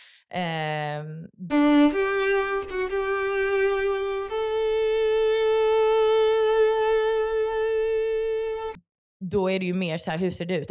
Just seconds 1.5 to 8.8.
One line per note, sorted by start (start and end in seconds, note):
1.50 1.92 D4
1.92 2.63 G4
2.70 2.89 F#4
2.89 4.29 G4
4.29 8.74 A4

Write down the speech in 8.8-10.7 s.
då är det ju mer så här, hur ser det ut?